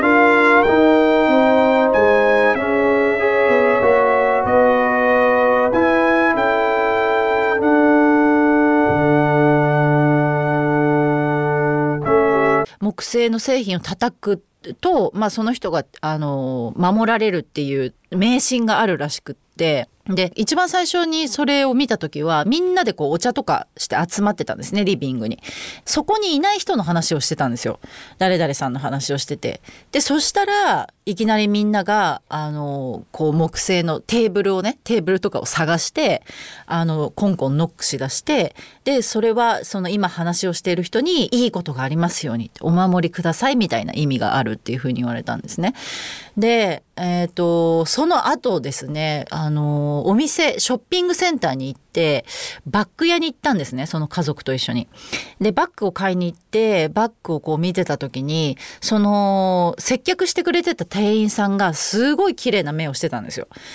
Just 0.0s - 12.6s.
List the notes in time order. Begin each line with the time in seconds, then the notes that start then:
0.00 D4 F4 A#4 F5
0.62 D#4 G5
1.27 C4 C5
1.92 G#3 G#5
2.54 C#4 G#4 E5
3.19 G#4 C#5
3.48 B3
3.81 A#3 F#4
4.43 B3 B4 D#5
5.72 E4 G#5
6.33 C#4 A4 G5
7.56 D4 F#5
8.88 D3
12.04 A3 C#4 E5
12.31 G4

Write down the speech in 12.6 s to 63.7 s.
木製の製品を叩くと、まあ、その人があの守られるっていう迷信があるらしくって。で、一番最初にそれを見た時は、みんなでこうお茶とかして集まってたんですね、リビングに。そこにいない人の話をしてたんですよ。誰々さんの話をしてて。で、そしたら、いきなりみんなが、あの、こう木製のテーブルをね、テーブルとかを探して、あの、コンコンノックしだして、で、それはその今話をしている人にいいことがありますように、お守りくださいみたいな意味があるっていうふうに言われたんですね。で、えっ、ー、と、その後ですね、あの、お店、ショッピングセンターに行って、バッグ屋に行ったんですね、その家族と一緒に。で、バッグを買いに行って、バッグをこう見てた時に、その、接客してくれてた店員さんがすごい綺麗な目をしてたんですよ。